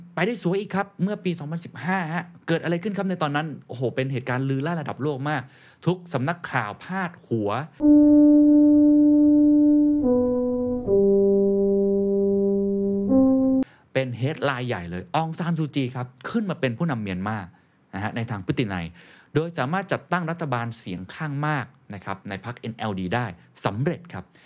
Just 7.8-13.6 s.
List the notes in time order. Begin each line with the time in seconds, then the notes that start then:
7.80 D4
10.02 B3
10.86 G3
13.07 C4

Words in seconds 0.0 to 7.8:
ไปได้สวยอีกครับ เมื่อปี 2015ฮะเกิดอะไรขึ้นครับในตอนนั้น โอ้โห เป็นเหตุการณ์ลือล่าระดับโลกมาก ทุกสำนักข่าวพาดหัว